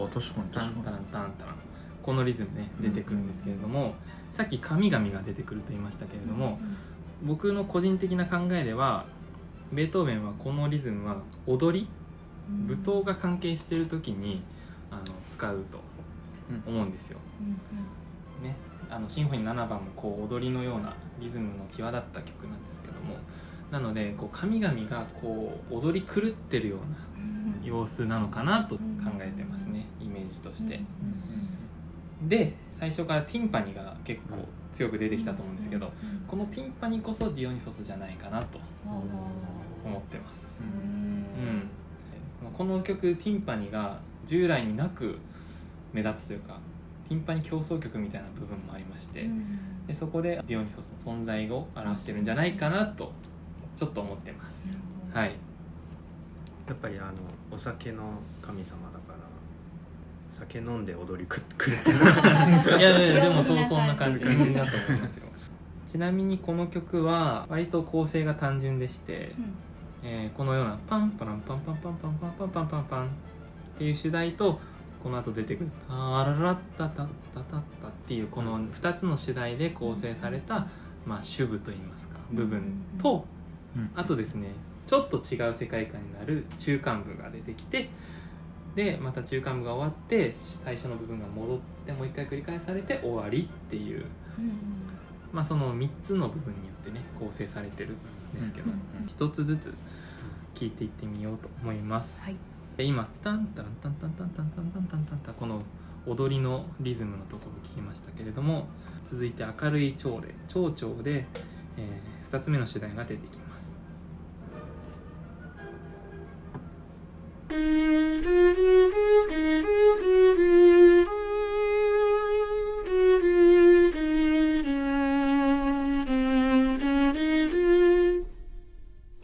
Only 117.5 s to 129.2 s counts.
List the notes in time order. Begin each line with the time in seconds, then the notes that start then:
117.50 D#4
118.24 F4
118.55 F#4
118.92 G#4
119.30 D#4
119.63 G#4
120.01 F#4
120.35 F4
121.06 G#4
122.86 F#4
123.20 F4
123.93 D#4
124.63 C#4
126.06 C4
126.81 C#4
127.14 D#4
127.51 F4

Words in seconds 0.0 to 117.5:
ああ確かにタ確かンタランタンタラン。このリズムね出てくるんですけれども、さっき神々が出てくると言いましたけれども、僕の個人的な考えではベートーベンはこのリズムは踊り舞踏が関係している時にあの使うと思うんですよ。ね、あのシンフォニー7番もこう踊りのようなリズムの際立った曲なんですけども なのでこう神々がこう踊り狂ってるような様子なのかなと考えてますねイメージとして。で最初からティンパニが結構強く出てきたと思うんですけどこのティンパニこそディオニソスじゃないかなと思ってます。うん、この曲ティンパニが従来になく目立つというかティンパニ競争曲みたいな部分もありまして、でそこでディオニソスの存在を表してるんじゃないかなとちょっと思ってます。はい、やっぱりあのお酒の神様だから酒飲んで踊りくくれてる。いやいやでもそうそんな感じ感じだと思いますよ。ちなみにこの曲は割と構成が単純でして、えーこのようなパンパランパンパンパンパンパンパンパンパンパンっていう主題と この後出てくる「タララッタタッタタッタ」っていうこの2つの主題で構成された、まあ、主部といいますか部分とうん。あとですねちょっと違う世界観になる中間部が出てきてでまた中間部が終わって最初の部分が戻ってもう一回繰り返されて終わりっていう、まあ、その3つの部分によってね構成されてる んですけど、うんうん一つずつ聞いていってみようと思います。はい。で今タンタンタンタンタンタンタンタンタンタンタンこの踊りのリズムのところを聞きましたけれども続いて明るい蝶で蝶々で、え2つ目の主題が出てきます